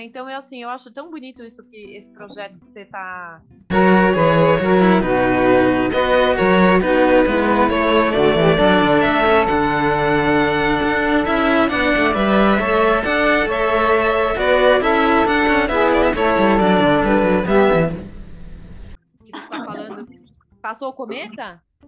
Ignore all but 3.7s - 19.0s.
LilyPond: <<
  \new Staff \with { instrumentName = "violin" } { \time 4/4 \tempo 4 = 135 cis''2. b'4~ | b'4 dis''4 cis''4 b'4~ | b'4 cis''4 d''2 | e''4 fis''2.~ |
fis''4 e''4 fis''4 e''4~ | e''4 fis''4 e''2 | d''4 e''4 fis''4 e''8 d''16 e''16 | cis''4 d''4 b'4 e''4 | }
  \new Staff \with { instrumentName = "saxophone" } { \time 4/4 ais'4 b'4 ais'4 fis'4~ | fis'4 b'4 ais'4 fis'4 | e'2 fis'8 g'8 a'4~ | a'1~ |
a'2 d''2 | cis''4 d''4 cis''2 | b'4 a'2 gis'4 | a'2. g'4 | }
  \new Staff \with { instrumentName = "cello" } { \time 4/4 fis'4 gis'4 fis'8 e'8 dis'4~ | dis'4 fis'2 dis'4 | b4 a2 d'4~ | d'8 cis'8 d'2.~ |
d'4 e'4 d'4 b'4 | a'1 | fis'4 e'4 d'8 cis'8 b4 | e'4 d'2 b4 | }
  \new Staff \with { instrumentName = "cello" } { \time 4/4 fis4 e4 fis4 b,4~ | b,4 b4 fis4 b4 | gis4 a4 d8 e8 fis8 d8 | a4 d2. |
d'4 cis'4 b8 a8 g4 | a4 d'4 a2 | b4 cis'4 d'4 e'4 | a8 g8 fis8 d8 g8 fis8 g8 e8 | }
>>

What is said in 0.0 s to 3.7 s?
Então, é assim, eu acho tão bonito isso que esse projeto que você está